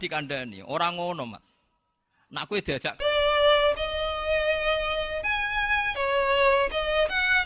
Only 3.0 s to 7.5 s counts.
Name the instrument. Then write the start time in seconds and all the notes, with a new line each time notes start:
violin
3.00 D5
3.76 D#5
5.23 G#5
5.95 C#5
6.71 D#5
7.09 F#5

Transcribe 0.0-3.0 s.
dikandani, orang ngono mat. Nak diajak